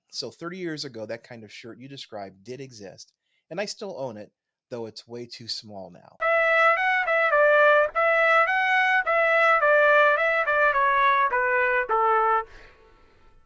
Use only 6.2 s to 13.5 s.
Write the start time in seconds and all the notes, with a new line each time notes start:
6.20 E5
6.76 F#5
7.06 E5
7.31 D5
7.94 E5
8.46 F#5
9.05 E5
9.60 D5
10.16 E5
10.46 D5
10.73 C#5
11.31 B4
11.89 A4